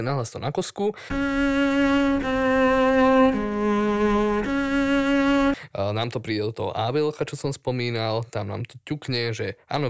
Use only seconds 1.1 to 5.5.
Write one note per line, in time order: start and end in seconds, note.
1.10 2.20 C#4
2.23 3.33 C4
3.33 4.44 G#3
4.44 5.54 C#4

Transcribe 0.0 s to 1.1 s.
nahlas to na kosku,